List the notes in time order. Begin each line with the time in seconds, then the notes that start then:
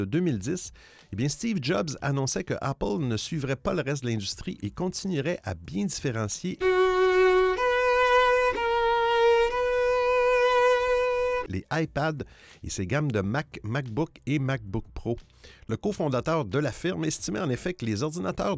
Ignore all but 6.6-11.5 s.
6.60 F#4
7.56 B4
8.55 A#4
9.50 B4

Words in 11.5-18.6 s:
les iPads et ses gammes de Mac, MacBook et MacBook Pro. Le cofondateur de la firme estimait en effet que les ordinateurs